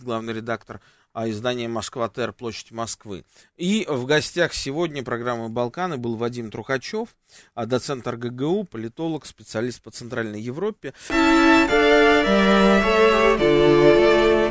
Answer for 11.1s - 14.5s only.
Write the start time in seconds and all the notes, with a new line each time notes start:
11.10 C#4 E4 E5 A5
11.67 D4 A4 D5 F5
12.22 G3 A#4 E5
12.81 A3 A4 C#5
13.12 G4
13.37 D3 F4 A4 D5
13.95 A3